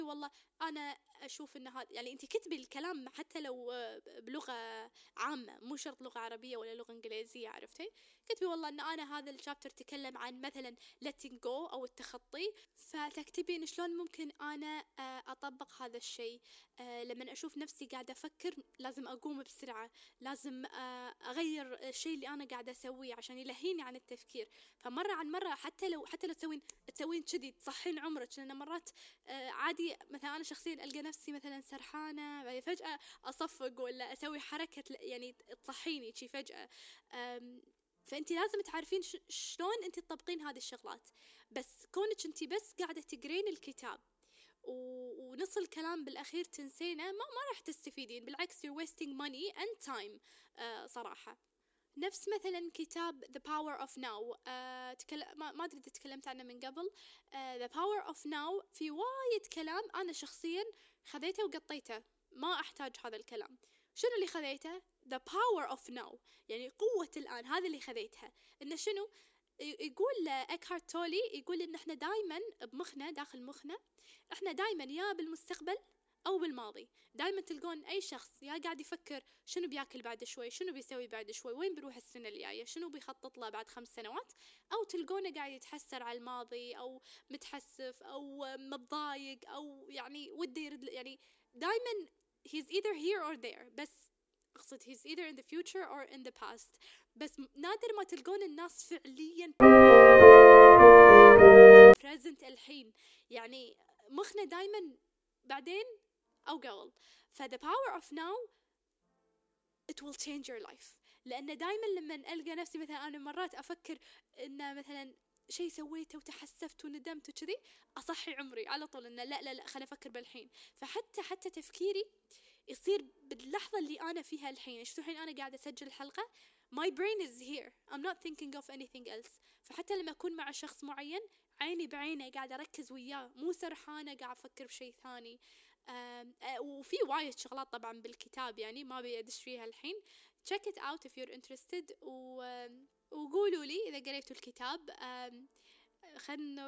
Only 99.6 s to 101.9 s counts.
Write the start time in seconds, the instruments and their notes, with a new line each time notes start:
99.60 tuba C4, trombone G4, horn C5, trumpet D#5
99.88 tuba A#3
100.19 tuba A3, trombone F4
100.76 tuba A#3, horn A#4, trumpet D5
101.08 tuba G#3
101.36 tuba G3, trombone A#3, trumpet D#5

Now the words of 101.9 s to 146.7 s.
present الحين. يعني مخنا دائما بعدين أو قبل. ف the power of now it will change your life. لأن دائما لما ألقى نفسي مثلا أنا مرات أفكر إن مثلا شيء سويته وتحسفت وندمت وكذي أصحي عمري على طول إنه لا لا لا خليني أفكر بالحين. فحتى حتى تفكيري يصير باللحظة اللي أنا فيها الحين. شفتوا الحين أنا قاعدة أسجل الحلقة؟ My brain is here. I'm not thinking of anything else. فحتى لما أكون مع شخص معين عيني بعينه قاعدة أركز وياه. مو سرحانة قاعد أفكر بشيء ثاني. وفي وايد شغلات طبعا بالكتاب يعني ما أبي أدش فيها الحين. Check it out if you're interested. و... وقولوا لي إذا قريتوا الكتاب. خلنا